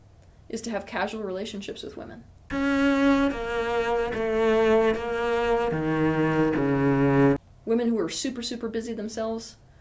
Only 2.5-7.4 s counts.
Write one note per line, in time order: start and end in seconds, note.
2.51 3.31 C#4
3.31 4.12 A#3
4.14 4.95 A3
4.95 5.71 A#3
5.71 6.52 D#3
6.55 7.36 C#3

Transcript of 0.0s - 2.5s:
is to have casual relationships with women.